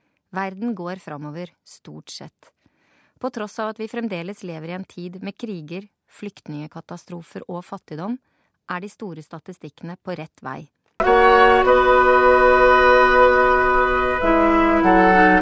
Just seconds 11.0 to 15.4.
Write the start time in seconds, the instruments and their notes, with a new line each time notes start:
11.00 bassoon A#3, clarinet F#4, oboe C#5, flute F#5
11.62 bassoon B3, oboe B4, flute D#5
14.20 bassoon G#3, clarinet E4, flute E5
14.81 bassoon F#3, oboe A4, flute F#5
15.12 clarinet D#4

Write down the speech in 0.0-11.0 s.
Verden går framover, stort sett. På tross av at vi fremdeles lever i en tid med kriger, flyktningekatastrofer og fattigdom, er de store statistikkene på rett vei.